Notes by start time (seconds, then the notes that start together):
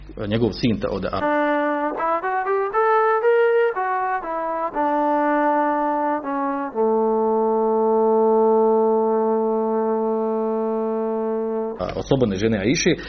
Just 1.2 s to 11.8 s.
1.20 D4
1.98 E4
2.22 F#4
2.45 G4
2.73 A4
3.22 A#4
3.75 F#4
4.22 E4
4.74 D4
6.22 C#4
6.72 A3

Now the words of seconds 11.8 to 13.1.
oslobodne žene Aiše,